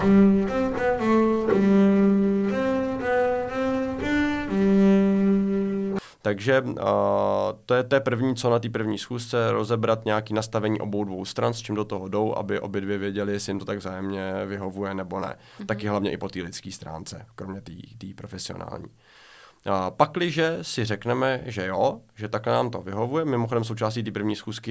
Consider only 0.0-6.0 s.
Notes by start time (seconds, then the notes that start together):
0.00 G3
0.48 C4
0.77 B3
0.99 A3
1.51 G3
2.50 C4
3.00 B3
3.49 C4
4.02 D4
4.48 G3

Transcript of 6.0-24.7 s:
Takže uh, to, je, to je první, co na té první schůzce, rozebrat nějaký nastavení obou dvou stran, s čím do toho jdou, aby obě dvě věděli, jestli jim to tak vzájemně vyhovuje nebo ne. Mm-hmm. Taky hlavně i po té lidské stránce, kromě té profesionální. Pakliže si řekneme, že jo, že takhle nám to vyhovuje, mimochodem součástí té první schůzky